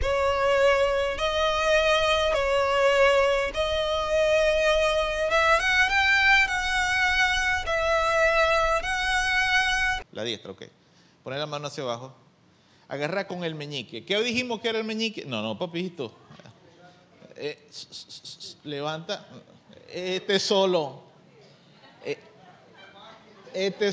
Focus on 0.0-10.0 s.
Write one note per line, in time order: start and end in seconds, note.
0.02 1.18 C#5
1.18 2.33 D#5
2.33 3.51 C#5
3.54 5.30 D#5
5.30 5.59 E5
5.59 5.89 F#5
5.89 6.47 G5
6.47 7.65 F#5
7.66 8.82 E5
8.82 9.99 F#5